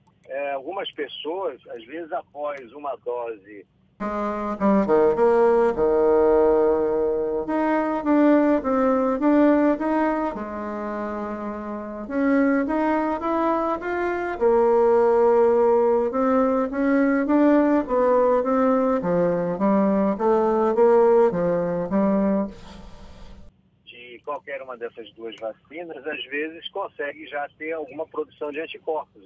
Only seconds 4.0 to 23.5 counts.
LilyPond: \new Staff \with { instrumentName = "bassoon" } { \time 4/4 \tempo 4 = 104 gis4 g8 dis8 ais4 dis4~ | dis2 dis'4 d'4 | c'4 d'4 dis'4 gis4~ | gis2 cis'4 dis'4 |
e'4 f'4 ais2~ | ais4 c'4 cis'4 d'4 | b4 c'4 f4 g4 | a4 ais4 f4 g4 | }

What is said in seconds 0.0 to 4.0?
é, algumas pessoas, às vezes após uma dose